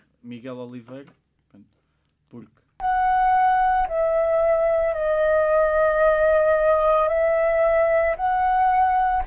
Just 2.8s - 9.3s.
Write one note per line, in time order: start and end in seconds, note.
2.80 3.87 F#5
3.88 4.94 E5
4.94 7.08 D#5
7.08 8.15 E5
8.16 9.23 F#5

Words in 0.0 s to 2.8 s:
Miguel Oliveira, porque